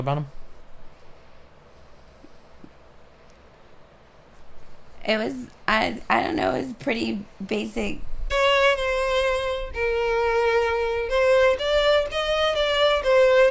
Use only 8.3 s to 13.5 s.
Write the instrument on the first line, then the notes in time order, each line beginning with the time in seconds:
violin
8.30 C#5
8.76 C5
9.74 A#4
11.09 C5
11.58 D5
12.11 D#5
12.55 D5
13.03 C5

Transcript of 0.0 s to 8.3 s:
about them? It was I I don't know, it was pretty basic